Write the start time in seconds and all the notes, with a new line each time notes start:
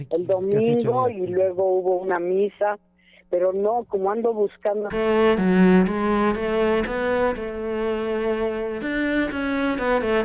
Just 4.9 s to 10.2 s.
4.91 A3
5.37 F#3
5.86 G#3
6.35 A3
6.86 B3
7.35 A3
8.81 D4
9.31 C#4
9.78 B3
10.01 A3